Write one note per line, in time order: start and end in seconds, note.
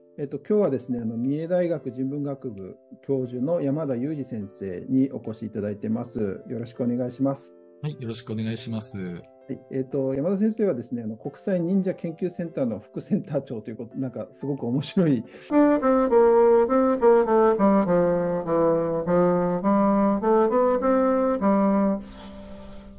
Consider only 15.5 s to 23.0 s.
15.50 15.79 D4
15.81 16.09 C4
16.09 16.67 A#3
16.67 16.96 C4
17.00 17.25 A#3
17.25 17.54 A3
17.58 17.85 G3
17.85 18.44 F3
18.44 19.03 E3
19.05 19.62 F3
19.62 20.21 G3
20.21 20.49 A3
20.49 20.78 B3
20.80 21.39 C4
21.40 21.99 G3